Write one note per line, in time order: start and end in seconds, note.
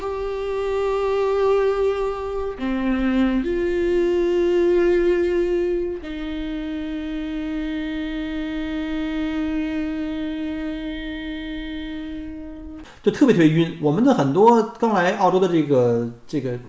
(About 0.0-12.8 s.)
0.00 2.57 G4
2.58 3.44 C4
3.44 6.01 F4
6.01 12.84 D#4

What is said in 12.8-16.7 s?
就特别特别晕。我们的很多刚来澳洲的这个这个